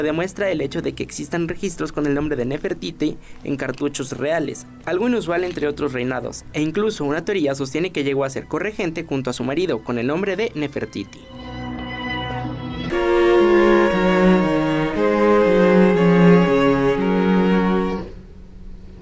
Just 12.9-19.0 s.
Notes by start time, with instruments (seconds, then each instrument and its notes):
12.90 cello A#3, viola F4, violin A#4 C#5
13.39 cello G#3
13.91 cello F#3, viola D#4
14.43 cello D#3
14.95 cello G#3, violin G#4 C5
15.45 cello F#3
15.94 cello F3, viola C#4, violin C#5
16.47 cello C#3
16.96 cello F#3, violin A#4
17.51 violin F#4